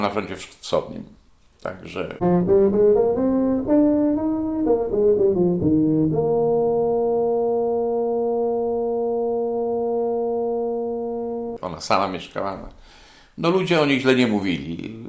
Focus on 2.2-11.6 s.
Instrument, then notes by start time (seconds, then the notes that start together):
tuba
2.20 F3
2.47 G3
2.72 G#3
2.95 A#3
3.15 C4
3.67 D4
4.16 D#4
4.65 A#3
4.91 G#3
5.18 G3
5.35 F3
5.61 D#3
6.12 A#3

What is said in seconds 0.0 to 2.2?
na froncie wschodnim. Także